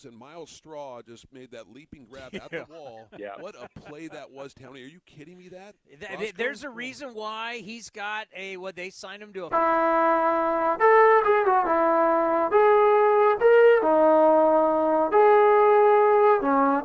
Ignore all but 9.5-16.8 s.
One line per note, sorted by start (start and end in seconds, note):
9.51 10.79 E4
10.79 11.22 A4
11.24 11.45 G#4
11.45 11.65 F#4
11.65 12.51 E4
12.51 13.37 G#4
13.40 13.82 A#4
13.82 15.11 D#4
15.11 16.41 G#4
16.41 16.84 C#4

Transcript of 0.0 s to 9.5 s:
And Myles Straw just made that leaping grab at Yeah. the wall. Yeah. What a play that was, Tony. Are you kidding me? That Th- There's a reason why he's got a what they signed him to a